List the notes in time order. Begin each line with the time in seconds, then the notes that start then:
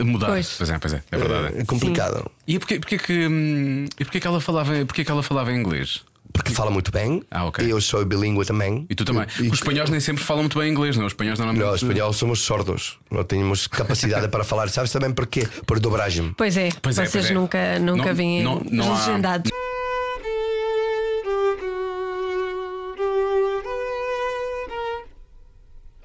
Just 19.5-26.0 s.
19.50 B4
20.23 A4
21.24 G4
21.60 F#4
22.96 G4
23.64 B4
24.68 A#4